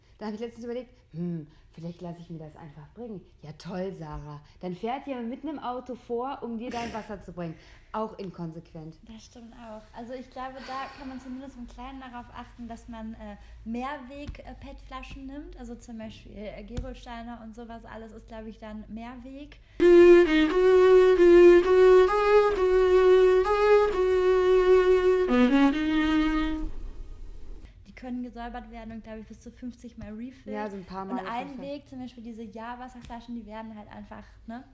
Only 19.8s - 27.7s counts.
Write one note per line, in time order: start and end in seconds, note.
19.80 20.25 F4
20.25 20.48 D#4
20.50 21.16 F#4
21.16 21.62 F4
21.64 22.07 F#4
22.07 22.53 G#4
22.56 23.44 F#4
23.44 23.90 G#4
23.93 25.28 F#4
25.28 25.49 B3
25.49 25.71 C#4
25.72 26.63 D#4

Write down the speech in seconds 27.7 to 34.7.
Die können gesäubert werden und glaube ich bis zu 50 Mal Refill. Ja, so ein paar Mal. Und ein Weg, zum Beispiel diese Ja-Wasserflaschen, die werden halt einfach, ne?